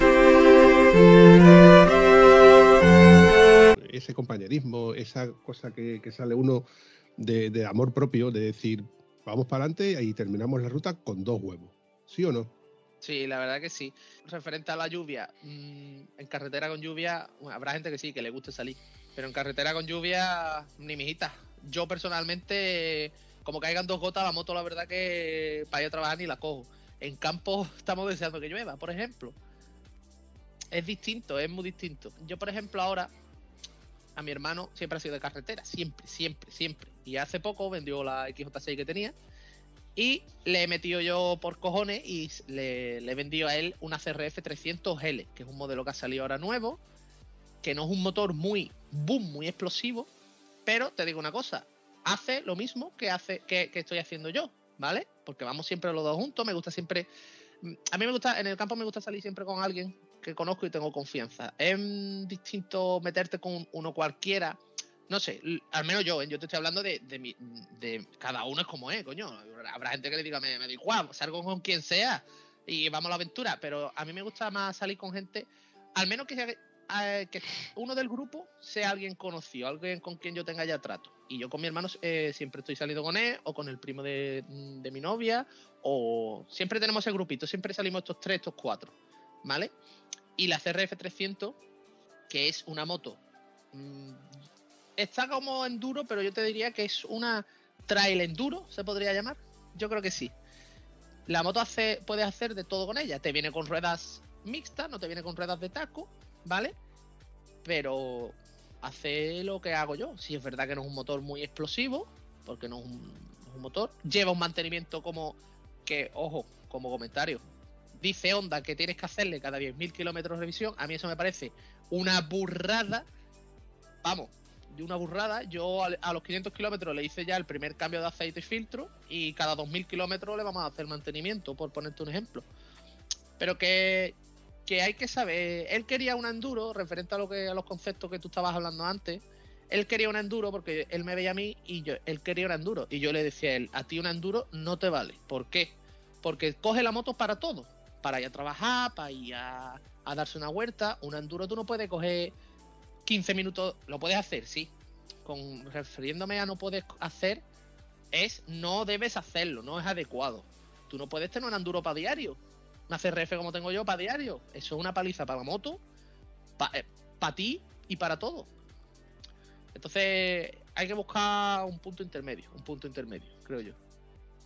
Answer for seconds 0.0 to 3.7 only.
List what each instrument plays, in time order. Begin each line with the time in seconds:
0.00 cello C4, viola E4, violin G4 C5
0.92 cello F3, viola F4, violin A4
1.39 violin B4 D5
1.85 cello C4, viola G4, violin C5 E5
2.80 cello F2, viola A4, violin F#5
3.30 cello A3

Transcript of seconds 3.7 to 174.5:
Ese compañerismo, esa cosa que, sale uno de, amor propio, de decir, vamos para adelante y terminamos la ruta con dos huevos. ¿Sí o no? Sí, la verdad que sí. Referente a la lluvia, mm, en carretera con lluvia, habrá gente que sí, que le guste salir. Pero en carretera con lluvia, ni mijita. Yo personalmente, como caigan dos gotas, la moto, la verdad que para ir a trabajar ni la cojo. En campo estamos deseando que llueva, por ejemplo. Es distinto, es muy distinto. Yo, por ejemplo, ahora, a mi hermano siempre ha sido de carretera, siempre, siempre, siempre. Y hace poco vendió la XJ6 que tenía y le he metido yo por cojones y le, le he vendido a él una CRF 300L, que es un modelo que ha salido ahora nuevo, que no es un motor muy boom, muy explosivo, pero te digo una cosa, hace lo mismo que hace que, estoy haciendo yo, ¿vale? Porque vamos siempre los dos juntos, me gusta siempre a mí me gusta, en el campo me gusta salir siempre con alguien que conozco y tengo confianza. Es distinto meterte con uno cualquiera. No sé, al menos yo, ¿eh? yo te estoy hablando de, de, mi- de cada uno es como es, coño. Habrá gente que le diga, me, me igual, salgo con quien sea y vamos a la aventura. Pero a mí me gusta más salir con gente, al menos que, eh, que uno del grupo sea alguien conocido, alguien con quien yo tenga ya trato. Y yo con mi hermano eh, siempre estoy saliendo con él o con el primo de, mi novia o siempre tenemos ese grupito, siempre salimos estos tres, estos cuatro, ¿vale? Y la CRF 300, que es una moto, mm, está como enduro, pero yo te diría que es una trail enduro, se podría llamar. Yo creo que sí. La moto hace, puedes hacer de todo con ella. Te viene con ruedas mixtas, no te viene con ruedas de taco, ¿vale? Pero hace lo que hago yo. Si es verdad que no es un motor muy explosivo, porque no es un, motor. Lleva un mantenimiento como que, ojo, como comentario. Dice Honda que tienes que hacerle cada 10.000 kilómetros de revisión. A mí eso me parece una burrada. Vamos, de una burrada. Yo a, los 500 kilómetros le hice ya el primer cambio de aceite y filtro. Y cada 2.000 kilómetros le vamos a hacer mantenimiento, por ponerte un ejemplo. Pero que, que hay que saber. Él quería un enduro, referente a, lo que, a los conceptos que tú estabas hablando antes. Él quería un enduro porque él me veía a mí y yo, él quería un enduro. Y yo le decía a él, a ti un enduro no te vale. ¿Por qué? Porque coge la moto para todo. Para ir a trabajar, para ir a, a darse una huerta. Un enduro tú no puedes coger 15 minutos. Lo puedes hacer, sí. Con, refiriéndome a no puedes hacer, es no debes hacerlo, no es adecuado. Tú no puedes tener un enduro para diario. Una CRF como tengo yo para diario. Eso es una paliza para la moto, para ti y para todo. Entonces hay que buscar un punto intermedio, un punto intermedio, creo yo.